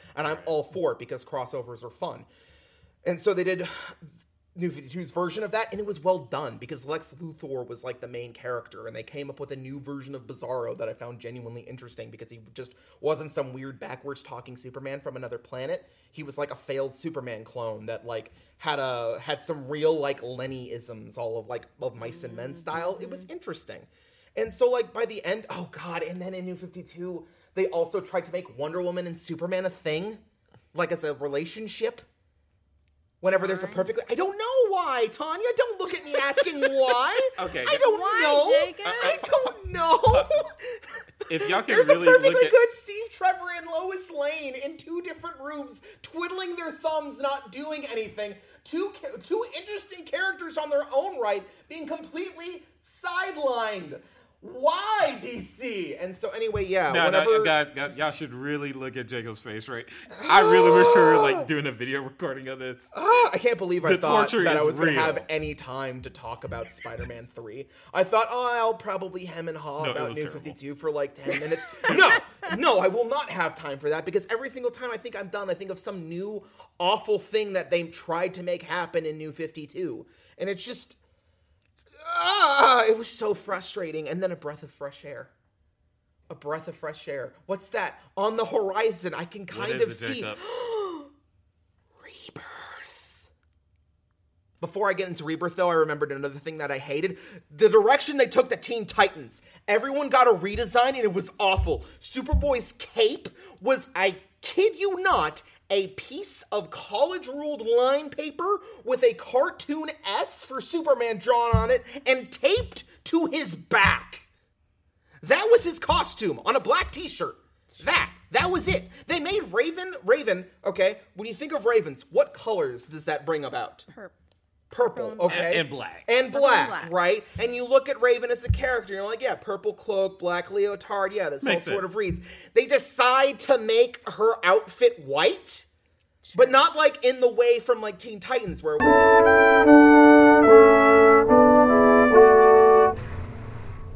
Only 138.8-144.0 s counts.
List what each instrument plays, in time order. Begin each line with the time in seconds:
138.80 tuba C#4, trombone E4, horn A4, trumpet A5
139.24 trumpet G5
139.64 tuba D4, trombone D4, trumpet F#5
140.42 tuba A3, trombone C#4, trumpet E5
141.26 tuba B3, trombone D4, trumpet D5
141.67 trombone E4, horn G#4
142.10 tuba A3, trombone F#4, horn A4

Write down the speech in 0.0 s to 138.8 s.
And I'm all for it because crossovers are fun. And so they did New 52's version of that, and it was well done because Lex Luthor was like the main character, and they came up with a new version of Bizarro that I found genuinely interesting because he just wasn't some weird backwards talking Superman from another planet. He was like a failed Superman clone that like had a had some real like Lenny isms, all of like of mice and men mm-hmm. style. It was mm-hmm. interesting. And so like by the end, oh god, and then in New 52, they also tried to make Wonder Woman and Superman a thing, like as a relationship whenever there's a Why? perfectly I don't know why, Tanya. Don't look at me asking why. Okay. I don't Why, know. Jacob? I don't know. Uh, uh, if y'all can There's really a perfectly look at good Steve Trevor and Lois Lane in two different rooms, twiddling their thumbs, not doing anything. Two ca- two interesting characters on their own right, being completely sidelined. Why DC? And so anyway, yeah. No, whenever, no, guys, guys, y'all should really look at Jacob's face, right? I really wish we were like doing a video recording of this. I can't believe I The thought that I was going to have any time to talk about Spider-Man 3. I thought, oh, I'll probably hem and haw No, about New 52 for like 10 minutes. no, no, I will not have time for that because every single time I think I'm done, I think of some new awful thing that they tried to make happen in New 52. And it's just, ah, it was so frustrating. And then a breath of fresh air. A breath of fresh air. What's that? On the horizon, I can kind of see. Rebirth. Before I get into Rebirth, though, I remembered another thing that I hated. The direction they took the Teen Titans. Everyone got a redesign and it was awful. Superboy's cape was, I kid you not, a piece of college ruled line paper with a cartoon S for Superman drawn on it and taped to his back. That was his costume on a black t-shirt. That. That was it. They made Raven Raven, okay? When you think of ravens, what colors does that bring about? Purple, okay? And- and black. And black, and black. right? And you look at Raven as a character, you're like, yeah, purple cloak, black leotard, yeah, this all Makes sort of reads. They decide to make her outfit white, but not like in the way from like Teen Titans where it